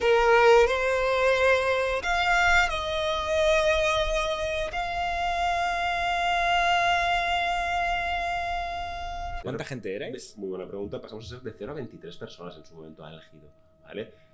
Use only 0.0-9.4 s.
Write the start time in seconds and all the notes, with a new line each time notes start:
0.00 A#4
0.67 C5
2.02 F5
2.69 D#5
4.72 F5